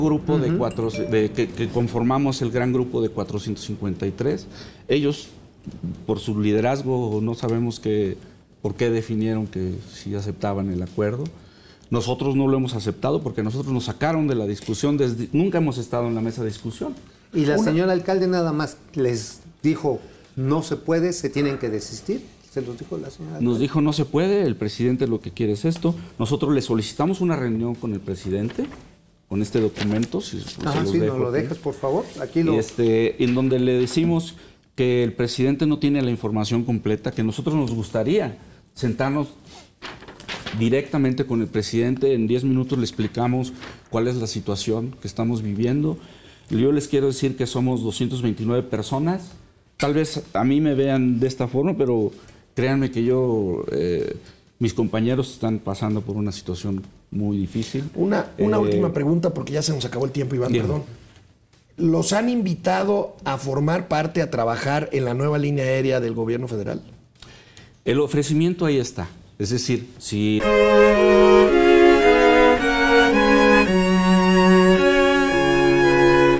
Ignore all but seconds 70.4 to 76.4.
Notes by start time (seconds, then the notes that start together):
70.40 G#3 G#4 C5 D#5
70.95 F#4 A#4
71.47 C#4 F4 G#4 F5
72.00 B3 D#4
72.58 A#3 C#4 A#4 F#5
73.11 G#3 B4 G#5
73.65 F#3 F#4 C#5 A#5
74.77 C#4 G#5
75.30 C#3 F4
75.82 B4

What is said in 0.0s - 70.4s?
grupo de cuatro, de, que, que conformamos el gran grupo de 453. Ellos, por su liderazgo, no sabemos que, por qué definieron que sí aceptaban el acuerdo. Nosotros no lo hemos aceptado porque nosotros nos sacaron de la discusión. Desde, nunca hemos estado en la mesa de discusión. Y la Una- señora alcalde nada más les dijo, no se puede, se tienen que desistir. Se los dijo la señora Nos dijo no se puede, el presidente lo que quiere es esto. Nosotros le solicitamos una reunión con el presidente, con este documento, si Ajá, sí, dejo nos lo dejas, por favor. Aquí lo... este, en donde le decimos que el presidente no tiene la información completa, que nosotros nos gustaría sentarnos directamente con el presidente. En 10 minutos le explicamos cuál es la situación que estamos viviendo. Yo les quiero decir que somos 229 personas. Tal vez a mí me vean de esta forma, pero créanme que yo, eh, mis compañeros están pasando por una situación muy difícil. Una, una Eh, última pregunta, porque ya se nos acabó el tiempo, Iván, Bien. perdón. ¿Los han invitado a formar parte, a trabajar en la nueva línea aérea del gobierno federal? El ofrecimiento ahí está. Es decir, si,